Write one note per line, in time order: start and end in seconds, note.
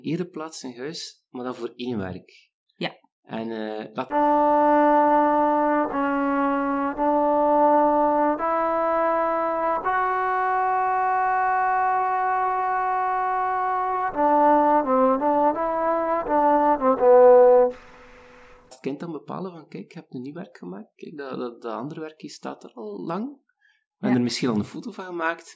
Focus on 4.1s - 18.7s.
4.10 5.89 D4
5.91 6.96 C#4
6.96 8.38 D4
8.38 9.81 E4
9.84 14.12 F#4
14.13 14.84 D4
14.84 15.19 C4
15.19 15.54 D4
15.54 16.25 E4
16.26 16.79 D4
16.79 16.96 C4
16.99 17.70 B3